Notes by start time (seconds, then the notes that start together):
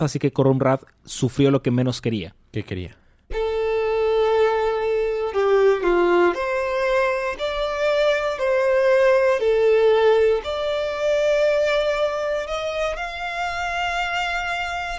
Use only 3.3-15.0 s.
3.32 A4
5.33 G4
5.83 F4
6.34 C5
7.38 D5
8.38 C5
9.39 A4
10.44 D5
12.47 D#5
12.96 F5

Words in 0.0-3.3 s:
así que Corumrath sufrió lo que menos quería. ¿Qué quería?